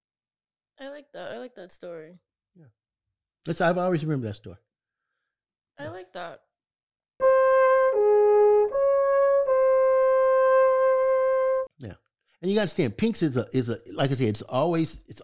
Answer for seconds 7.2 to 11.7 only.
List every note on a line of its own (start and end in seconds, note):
7.20 7.93 C5
7.93 8.68 G#4
8.71 9.46 C#5
9.46 11.67 C5